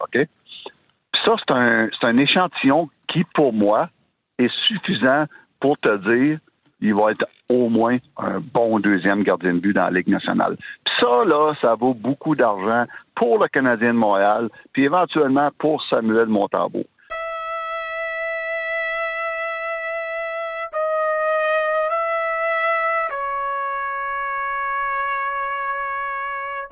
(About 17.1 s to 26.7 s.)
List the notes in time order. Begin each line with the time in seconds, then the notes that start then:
17.10 E5
20.72 D#5
21.89 E5
23.09 C#5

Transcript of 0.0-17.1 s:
OK? Puis ça, c'est un, échantillon qui, pour moi, est suffisant pour te dire il va être au moins un bon deuxième gardien de but dans la Ligue nationale. Puis ça, là, ça vaut beaucoup d'argent pour le Canadien de Montréal, puis éventuellement pour Samuel Montembeau.